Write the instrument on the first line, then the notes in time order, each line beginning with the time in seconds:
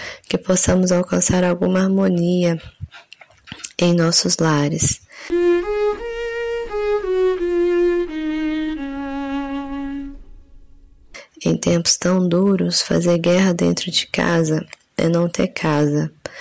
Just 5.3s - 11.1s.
viola
5.30 F4
5.62 G#4
5.99 A#4
6.69 G#4
7.03 F#4
7.38 F4
8.07 D#4
8.76 C#4